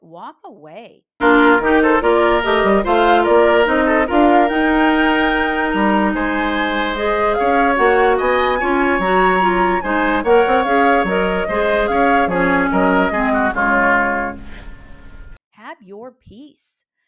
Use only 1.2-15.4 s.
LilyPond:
<<
  \new Staff \with { instrumentName = "flute" } { \time 4/4 \tempo 4 = 146 ais'4. c''8 d''4 dis''4 | f''4 d''4 dis''4 f''4 | g''2. ais''4 | gis''2 dis''4 f''4 |
fis''4 gis''2 ais''4~ | ais''4 gis''4 fis''4 f''4 | dis''2 f''4 cis''4 | dis''2 cis''2 | }
  \new Staff \with { instrumentName = "oboe" } { \time 4/4 f'4 g'8 a'8 ais'2 | c''4 ais'4. a'8 ais'4~ | ais'1 | c''2. cis''4~ |
cis''4 dis''4 cis''2~ | cis''4 c''4 cis''2~ | cis''4 c''4 cis''4 gis'4 | ais'4 gis'8 fis'8 f'2 | }
  \new Staff \with { instrumentName = "clarinet" } { \time 4/4 d'4 dis'4 f'4 g'4 | f'2 dis'4 f'4 | dis'1~ | dis'2 gis'2 |
fis'2 f'4 fis'4 | f'4 dis'4 ais'4 gis'4 | ais'4 gis'2 cis'4~ | cis'4 c'4 gis2 | }
  \new Staff \with { instrumentName = "bassoon" } { \time 4/4 ais4 dis4 ais4 a8 g8 | a4 ais4 c'4 d'4 | dis'2. g4 | gis2. cis'4 |
ais4 b4 cis'4 fis4~ | fis4 gis4 ais8 c'8 cis'4 | fis4 gis4 cis'4 f4 | fis4 gis4 cis2 | }
>>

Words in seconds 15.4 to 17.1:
Have your peace.